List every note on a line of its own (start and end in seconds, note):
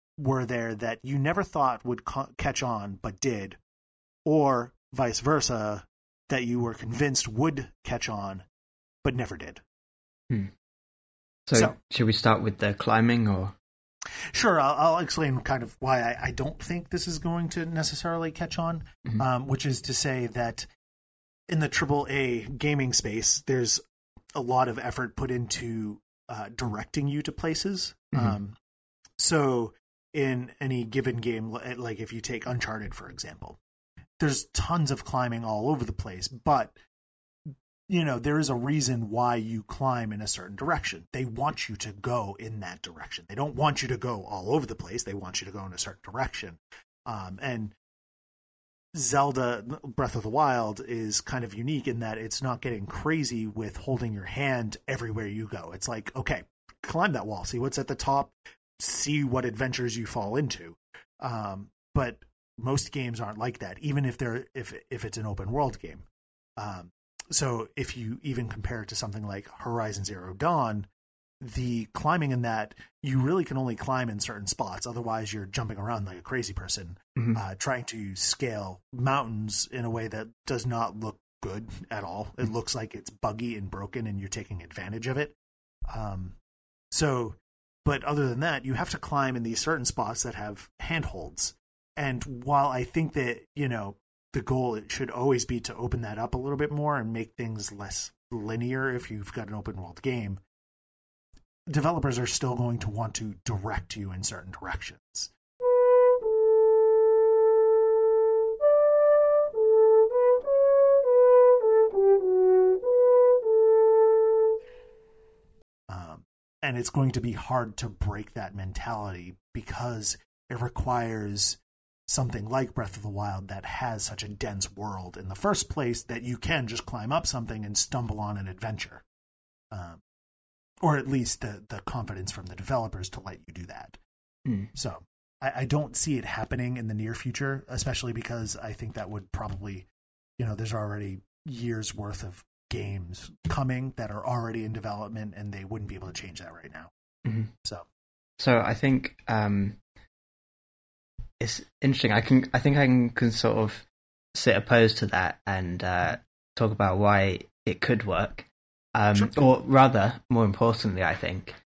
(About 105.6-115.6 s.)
105.60 106.20 B4
106.22 108.59 A4
108.59 109.49 D5
109.53 110.10 A4
110.10 110.40 B4
110.44 111.03 C#5
111.03 111.60 B4
111.60 111.90 A4
111.92 112.19 G4
112.19 112.79 F#4
112.82 113.42 B4
113.42 114.62 A4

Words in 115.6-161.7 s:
Um, and it's going to be hard to break that mentality because it requires something like breath of the wild that has such a dense world in the first place that you can just climb up something and stumble on an adventure. Um, or at least the, the confidence from the developers to let you do that Hmm. so I, I don't see it happening in the near future, especially because I think that would probably, you know, there's already years worth of games coming that are already in development, and they wouldn't be able to change that right now. Mhm. So So I think um, it's interesting. I can, I think I can, can sort of sit opposed to that and uh, talk about why it could work, um, Sure. or rather, more importantly, I think